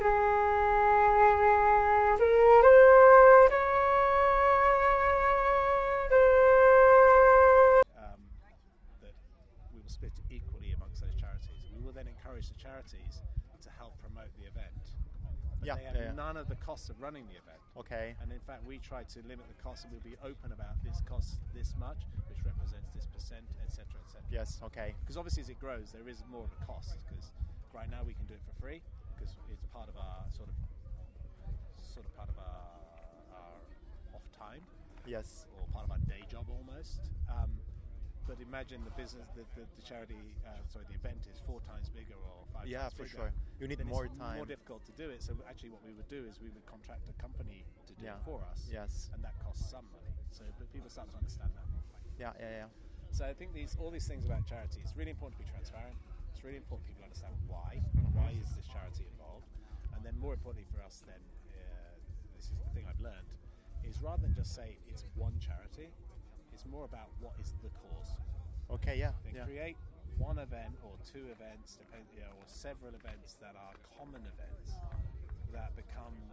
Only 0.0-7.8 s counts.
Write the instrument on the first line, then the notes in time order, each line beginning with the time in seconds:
flute
0.00 G#4
2.19 A#4
2.62 C5
3.49 C#5
6.10 C5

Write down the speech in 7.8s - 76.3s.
um, that we will split equally amongst those charities. We will then encourage the charities to help promote the event. But Yeah, they have yeah, yeah. none of the costs of running the event. Okay. And in fact, we try to limit the cost, and we'll be open about this costs this much, which represents this percent, etc., etc. Yes. Okay. Because obviously, as it grows, there is more of a cost. Because right now we can do it for free because it's part of our sort of sort of part of our off time Yes. or part of our day job almost. Um, but imagine the business, the, the, the charity, uh, sorry, the event is four times bigger or five Yeah, times for sure. You need then more it's time. More difficult to do it. So actually, what we would do is we would contract a company to do Yeah. it for us. Yes. And that costs some money. So but people start to understand that. Yeah. Yeah. Yeah. So I think these all these things about charity. It's really important to be transparent. It's really important people understand why. Mm-hmm. Why is this charity involved? And then more importantly for us, then uh, this is the thing I've learned is rather than just say it's one charity, it's more about what is the cause. Okay. Yeah. Then Yeah. create one event or two events, depend, you know, or several events that are common events that become